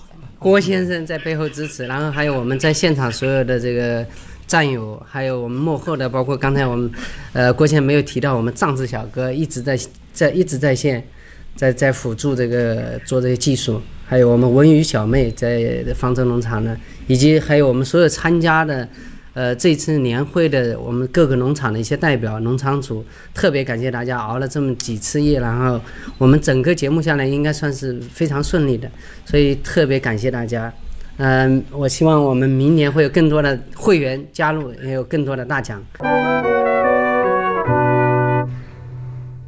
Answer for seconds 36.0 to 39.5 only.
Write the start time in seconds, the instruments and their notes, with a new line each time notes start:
36.00 tuba B3, trombone D4, horn B4, trumpet G5
36.22 trombone E4
36.41 tuba A#3, trombone F#4, horn C#5, trumpet F#5
36.64 trumpet E5
36.82 tuba B3, trumpet D5
37.02 horn B4
37.22 tuba F#3, trumpet C#5
37.46 horn A#4
37.55 trombone E4
37.65 tuba B2, trombone D4, horn F#4, trumpet B4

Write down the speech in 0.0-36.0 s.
郭先生在背后支持，然后还有我们在现场所有的这个战友，还有我们幕后的，包括刚才我们呃郭先生没有提到，我们藏字小哥一直在在一直在线，在在辅助这个做这些技术。还有我们文宇小妹在方舟农场呢，以及还有我们所有参加的，呃，这次年会的我们各个农场的一些代表、农场主，特别感谢大家熬了这么几次夜，然后我们整个节目下来应该算是非常顺利的，所以特别感谢大家。嗯、我希望我们明年会有更多的会员加入，也有更多的大奖